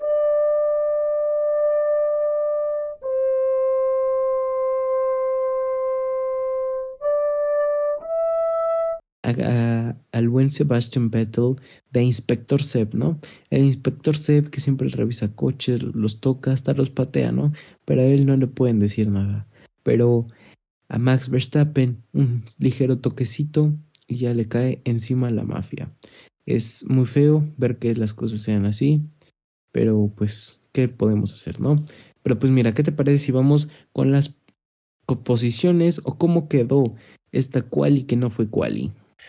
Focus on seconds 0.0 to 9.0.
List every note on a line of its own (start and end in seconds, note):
0.00 3.00 D5
3.02 7.00 C5
7.00 8.00 D5
8.00 9.00 E5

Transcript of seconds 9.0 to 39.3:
al buen Sebastian Vettel de Inspector Seb, ¿no? El Inspector Seb que siempre revisa coches, los toca, hasta los patea, ¿no? Pero a él no le pueden decir nada. Pero a Max Verstappen un ligero toquecito y ya le cae encima la mafia. Es muy feo ver que las cosas sean así, pero pues, ¿qué podemos hacer, no? Pero pues mira, ¿qué te parece si vamos con las posiciones o cómo quedó esta quali que no fue quali?